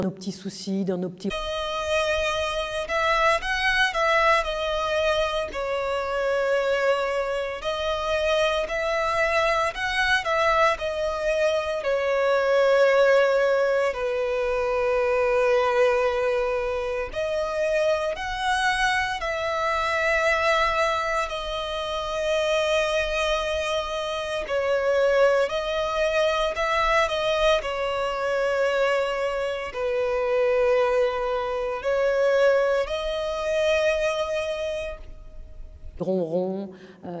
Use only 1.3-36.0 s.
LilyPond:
\new Staff \with { instrumentName = "violin" } { \time 4/4 \tempo 4 = 57 dis''4. e''8 fis''8 e''8 dis''4 | cis''2 dis''4 e''4 | fis''8 e''8 dis''4 cis''2 | b'2. dis''4 |
fis''4 e''2 dis''4~ | dis''2 cis''4 dis''4 | e''8 dis''8 cis''2 b'4~ | b'4 cis''4 dis''2 | }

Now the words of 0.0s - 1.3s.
nos petits soucis, dans nos petits